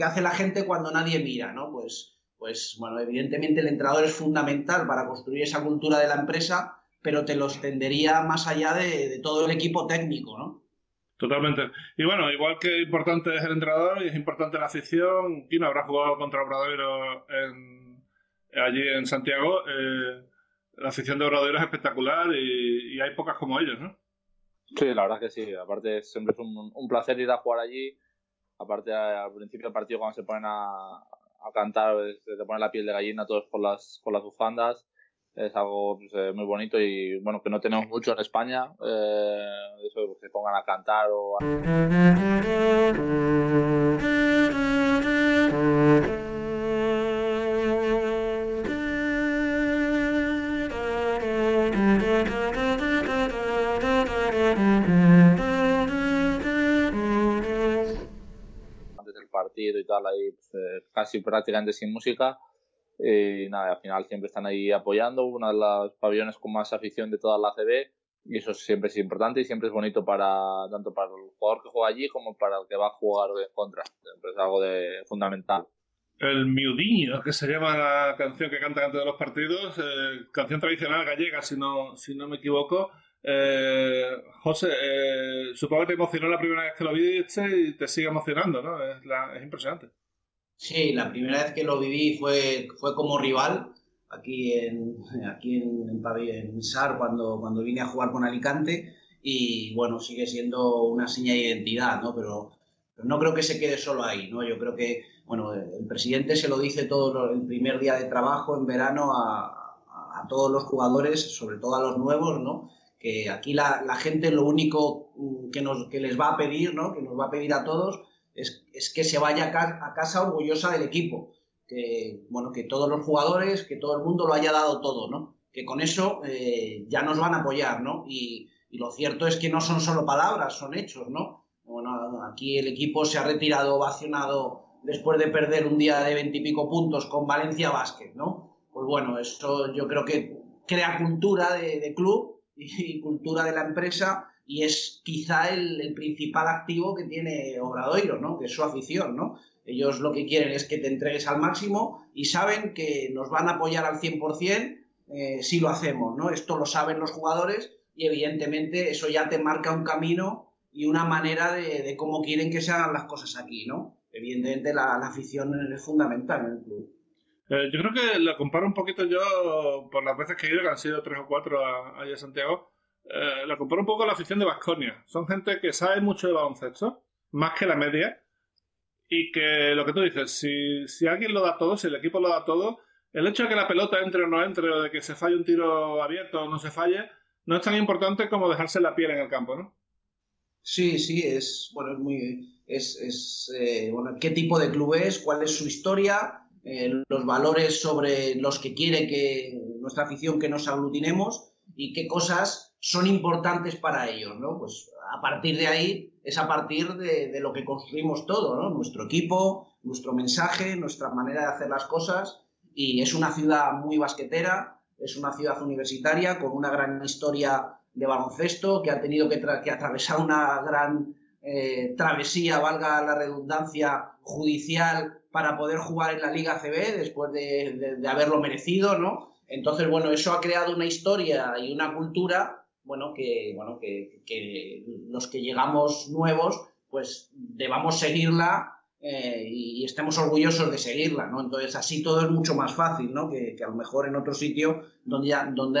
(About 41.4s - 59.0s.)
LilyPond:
\new Staff \with { instrumentName = "cello" } { \time 4/4 \tempo 4 = 116 d8 e8 f8 g8 a4 d4~ | d4 d'4 cis'4 d'4 | d4 a2.~ | a2 d'2~ |
d'2 ais4 a4 | g8 a8 ais8 c'8 d'8 c'8 ais4 | c'8 ais8 a8 g8 f4 c'4 | cis'4 d'4 gis4 a4 | }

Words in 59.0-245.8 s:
antes del partido y tal ahí pues, eh, casi prácticamente sin música y nada al final siempre están ahí apoyando uno de los pabellones con más afición de toda la CB y eso siempre es importante y siempre es bonito para tanto para el jugador que juega allí como para el que va a jugar en contra siempre es algo de fundamental el Miudinho, que se llama la canción que canta antes de los partidos, eh, canción tradicional gallega, si no, si no me equivoco. Eh, José, eh, supongo que te emocionó la primera vez que lo viste y te sigue emocionando, ¿no? Es, es impresionante. Sí, la primera vez que lo viví fue, fue como rival aquí en, aquí en, en, SAR cuando, cuando vine a jugar con Alicante y bueno, sigue siendo una seña de identidad, ¿no? Pero no creo que se quede solo ahí, ¿no? Yo creo que, bueno, el presidente se lo dice todo el primer día de trabajo en verano a, todos los jugadores, sobre todo a los nuevos, ¿no? Que aquí la, gente lo único que, nos, que les va a pedir, ¿no? Que nos va a pedir a todos es, que se vaya a casa orgullosa del equipo. Que, bueno, que todos los jugadores, que todo el mundo lo haya dado todo, ¿no? Que con eso eh, ya nos van a apoyar, ¿no? Y, y lo cierto es que no son solo palabras, son hechos, ¿no? Bueno, aquí el equipo se ha retirado ovacionado después de perder un día de veintipico puntos con Valencia Basket, ¿no? Pues bueno, eso yo creo que crea cultura de, club y, cultura de la empresa y es quizá el, principal activo que tiene Obradoiro, ¿no? Que es su afición, ¿no? Ellos lo que quieren es que te entregues al máximo y saben que nos van a apoyar al 100% eh, si lo hacemos, ¿no? Esto lo saben los jugadores y evidentemente eso ya te marca un camino y una manera de, cómo quieren que se hagan las cosas aquí, ¿no? Evidentemente la, afición es fundamental en el club. Eh, yo creo que la comparo un poquito yo, por las veces que he ido, que han sido tres o cuatro allá a Santiago, eh, la comparo un poco con la afición de Vasconia. Son gente que sabe mucho de baloncesto, más que la media, y que lo que tú dices, si, si alguien lo da todo, si el equipo lo da todo, el hecho de que la pelota entre o no entre, o de que se falle un tiro abierto o no se falle, no es tan importante como dejarse la piel en el campo, ¿no? Sí, sí, es, bueno, es muy, es, es eh, bueno, qué tipo de club es, cuál es su historia, eh, los valores sobre los que quiere que nuestra afición que nos aglutinemos y qué cosas son importantes para ellos, ¿no? Pues a partir de ahí es a partir de, lo que construimos todo, ¿no? Nuestro equipo, nuestro mensaje, nuestra manera de hacer las cosas y es una ciudad muy basquetera, es una ciudad universitaria con una gran historia de baloncesto, que ha tenido que, que atravesar una gran eh, travesía, valga la redundancia, judicial para poder jugar en la Liga CB después de, de, haberlo merecido, ¿no? Entonces, bueno, eso ha creado una historia y una cultura, bueno, que, bueno, que, que los que llegamos nuevos, pues debamos seguirla eh, y estemos orgullosos de seguirla, ¿no? Entonces así todo es mucho más fácil, ¿no? Que, a lo mejor en otro sitio donde, donde